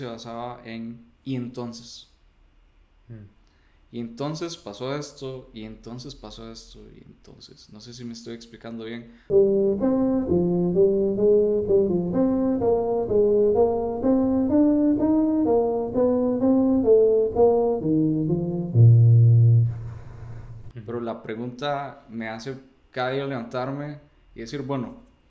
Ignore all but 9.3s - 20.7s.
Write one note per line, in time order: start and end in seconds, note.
9.30 9.77 G3
9.80 10.27 C4
10.29 10.74 F3
10.74 11.16 G3
11.16 11.63 G#3
11.68 11.89 G3
11.89 12.12 F3
12.13 12.60 C4
12.60 13.07 A#3
13.08 13.54 G#3
13.54 14.01 A#3
14.02 14.49 C4
14.49 14.96 D4
14.99 15.45 D#4
15.45 15.92 A#3
15.94 16.40 B3
16.40 16.84 C4
16.84 17.31 A3
17.35 17.81 A#3
17.81 18.28 D#3
18.28 18.73 F3
18.73 19.68 A#2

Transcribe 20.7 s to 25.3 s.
pero la pregunta me hace cada día levantarme y decir, bueno,